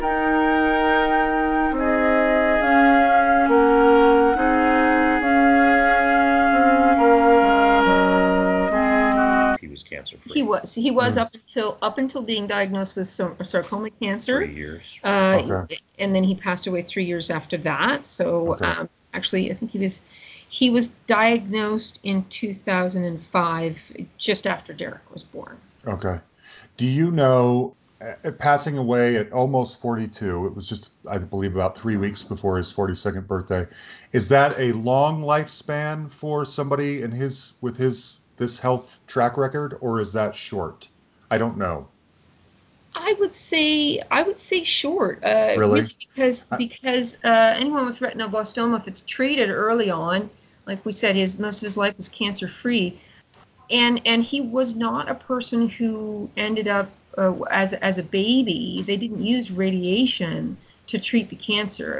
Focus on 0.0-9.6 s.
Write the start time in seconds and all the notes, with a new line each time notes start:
0.00 D#4 A#4 G5
1.71 C4 D#5
1.78 G#4
2.61 C#4 F5
3.48 A#3 A#4 F#5
4.34 C4 D#4 G#4
5.20 C#4 F5
6.52 C4
6.97 A#3 A#4
7.41 G#3
7.84 F#3 D#5
8.70 G#3 C4 G#4
9.16 F#4